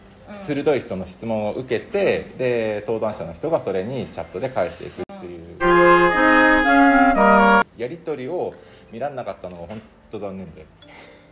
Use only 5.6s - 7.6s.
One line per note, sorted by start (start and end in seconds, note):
5.60 6.14 F3
5.60 6.11 F4
5.60 7.14 G#4
5.60 6.09 C5
6.09 6.65 C4
6.09 6.64 D#4
6.09 6.60 D#5
6.64 6.89 C#4
6.64 7.15 C#4
6.64 7.14 F5
6.89 7.14 C4
7.14 7.62 G3
7.14 7.62 A#3
7.14 7.62 A#4
7.14 7.38 D#5
7.38 7.62 C#5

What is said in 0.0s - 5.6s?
うん鋭い人の質問を受けて、で登壇者の人がそれにチャットで返していくっていう